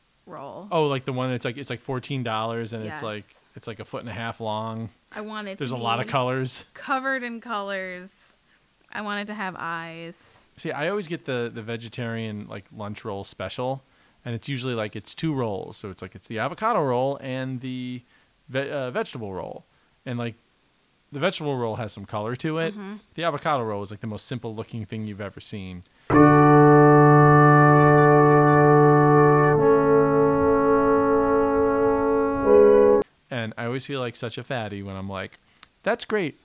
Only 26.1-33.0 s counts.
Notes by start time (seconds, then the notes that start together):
26.10 D3 F#4 A4 D5
29.55 A3 C#4 E5
32.43 G#3 B4